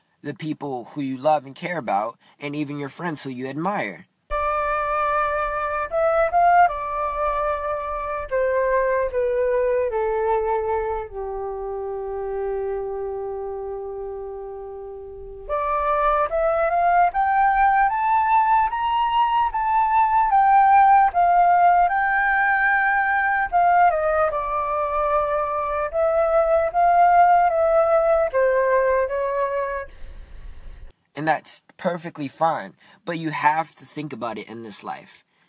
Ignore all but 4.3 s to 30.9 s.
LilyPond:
\new Staff \with { instrumentName = "flute" } { \time 4/4 \tempo 4 = 75 d''2 e''8 f''8 d''4~ | d''4 c''4 b'4 a'4~ | a'8 g'2.~ g'8~ | g'2 d''4 e''8 f''8 |
g''4 a''4 ais''4 a''4 | g''4 f''4 g''2 | f''8 dis''8 d''2 e''4 | f''4 e''4 c''4 cis''4 | }